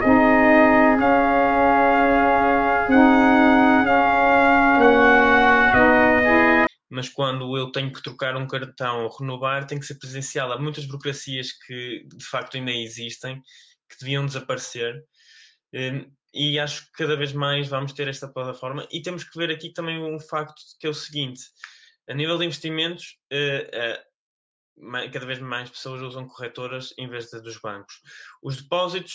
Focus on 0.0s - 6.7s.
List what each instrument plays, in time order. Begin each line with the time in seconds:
0.00 tuba C4, saxophone D#4, oboe G#4, trumpet D#5
0.95 saxophone C#4, tuba C#4, trumpet F5
2.87 tuba C4, saxophone D#4, trumpet F#5
3.82 tuba C#4, saxophone C#4, trumpet F5
4.77 tuba A#3, oboe F#4, trumpet F#5
5.73 tuba B3, saxophone D#4, trumpet D#5
6.23 saxophone E4, oboe G#4